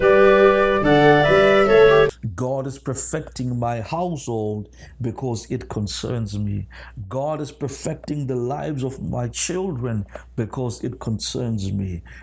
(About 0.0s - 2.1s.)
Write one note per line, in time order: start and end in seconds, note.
0.00 0.81 G3
0.00 0.83 G4
0.00 0.82 B4
0.00 0.85 D5
0.81 1.23 D3
0.81 1.25 A4
0.81 1.66 D5
0.81 1.23 F#5
1.23 1.70 G3
1.23 1.66 B4
1.23 2.07 E5
1.66 2.09 A3
1.66 1.87 A4
1.66 2.08 C#5
1.89 2.09 G4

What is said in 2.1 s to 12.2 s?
God is perfecting my household because it concerns me. God is perfecting the lives of my children because it concerns me.